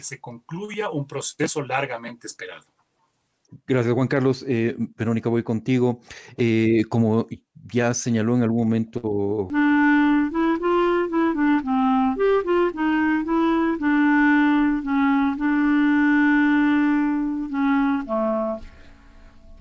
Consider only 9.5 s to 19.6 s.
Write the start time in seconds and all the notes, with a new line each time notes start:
9.50 D4
10.31 E4
10.59 F4
11.08 E4
11.34 D4
11.62 C4
12.16 G4
12.44 F4
12.73 D#4
13.24 E4
13.78 D4
14.82 C#4
15.36 D4
17.49 C#4
18.05 A3